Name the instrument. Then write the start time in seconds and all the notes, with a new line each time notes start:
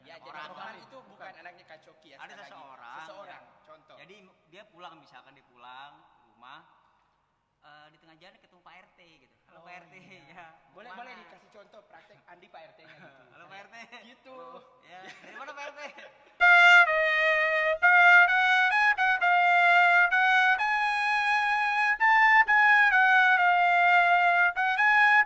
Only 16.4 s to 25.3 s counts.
trumpet
16.40 F5
16.85 D#5
17.82 F5
18.27 F#5
18.70 G#5
18.97 F#5
19.20 F5
20.11 F#5
20.58 G#5
21.99 A5
22.47 G#5
22.91 F#5
23.38 F5
24.55 F#5
24.77 G#5